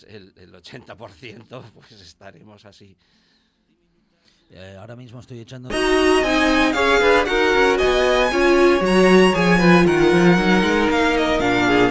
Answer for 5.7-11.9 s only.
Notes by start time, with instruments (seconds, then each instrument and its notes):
5.70 cello D#4, viola F#4, violin D#5 A#5
6.22 cello C4, viola D#4, violin G#5
6.72 cello C#4, viola G#4, violin C#5 F5
7.00 cello D4, violin B4
7.25 cello D#4, viola F#4, violin A#4 F#5
7.54 cello C#4
7.77 violin D#5 G#5
7.83 cello B3
8.32 cello C#4, viola F4, violin C#5
8.79 cello F#3, viola F#4
8.86 violin A#5
9.33 cello F3, viola G#4, violin G#5
9.58 viola F4, violin B4
9.86 cello D#3, violin A#4 F#5
10.12 cello F3
10.37 cello F#3, viola D#4
10.62 cello G#3
10.90 cello A#3, violin F5
11.17 violin D#5
11.39 cello A#2, viola D4, violin F5
11.66 violin G#4